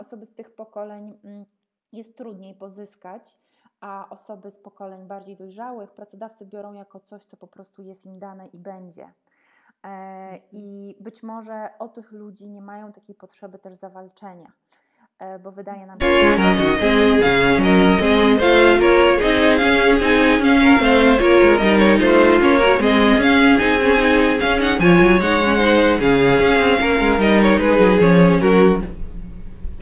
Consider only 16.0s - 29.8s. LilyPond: <<
  \new Staff \with { instrumentName = "violin" } { \time 4/4 \tempo 4 = 150 cis''4 dis''2 f''4 | dis''2 f''4 cis''4 | dis''4 f''4 gis''4 f''4~ | f''4 cis''4 dis''8 cis''8 c''4 |
cis''4 dis''4 f''4 gis''4~ | gis''4 f''8 fis''8 gis''4 fis''4~ | fis''4 f''2. | dis''8 cis''8 b'4 cis''4 ais'4 | }
  \new Staff \with { instrumentName = "violin" } { \time 4/4 f'4 ais'8 fis'8 gis'2 | ais'4 gis'4 c''4 ais'4 | gis'2.~ gis'8 ais'8 | c''4 ais'2 f'4~ |
f'8 ais'8 gis'2.~ | gis'2 cis''2 | c''4 gis'2 ais'4~ | ais'4 gis'2 fis'4 | }
  \new Staff \with { instrumentName = "viola" } { \time 4/4 cis'2 c'4 cis'4~ | cis'4 c'4 f'2 | dis'4 cis'4 dis'4 cis'4 | c'4 f'4 dis'2 |
cis'8 fis'8 c'4 cis'4 dis'8 cis'8 | dis'4 cis'8 dis'8 f'4 dis'8 cis'8 | dis'4 cis'2. | dis'2 cis'2 | }
  \new Staff \with { instrumentName = "cello" } { \time 4/4 ais8 gis8 fis8 dis8 gis4 cis4 | fis4 gis4 a4 ais4 | c'4 cis'4 c'4 cis'4 | a4 ais8 gis8 g4 a4 |
ais4 gis4 cis'4 c'4~ | c'4 cis'4 f8 fis8 gis4~ | gis4 cis4 cis'8 c'8 ais8 gis8 | g4 gis8 fis8 f4 fis4 | }
>>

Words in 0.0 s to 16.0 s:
osoby z tych pokoleń mm, jest trudniej pozyskać, a osoby z pokoleń bardziej dojrzałych pracodawcy biorą jako coś, co po prostu jest im dane i będzie. E, mhm. I być może o tych ludzi nie mają takiej potrzeby też zawalczenia, e, bo wydaje nam mhm.